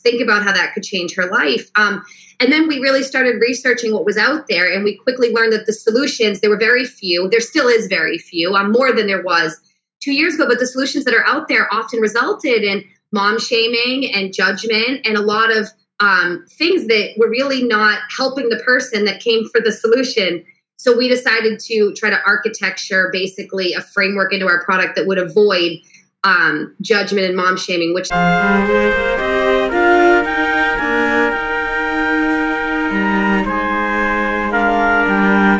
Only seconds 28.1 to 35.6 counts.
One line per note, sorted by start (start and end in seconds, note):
28.10 28.39 F3
28.10 29.16 G#4
28.10 29.68 C5
28.10 28.60 F5
28.39 28.66 G3
28.66 28.91 G#3
28.66 29.17 C5
28.91 29.18 A#3
29.16 29.72 C4
29.16 29.69 G4
29.16 29.71 D#5
29.68 30.24 D4
29.68 30.23 F4
29.68 33.43 A#4
29.68 30.24 F5
30.23 30.76 D#4
30.23 30.78 D#4
30.23 30.77 G5
30.77 31.32 A#3
30.77 31.32 D4
30.77 31.30 G#5
31.31 32.90 D#4
31.31 34.52 D#4
31.31 32.91 G5
32.90 33.44 G3
32.90 33.46 A#5
33.44 35.06 G#3
33.44 34.51 C5
33.44 34.51 G#5
34.51 35.59 D4
34.51 35.59 A#4
34.51 35.04 F5
35.06 35.59 G3
35.06 35.59 G5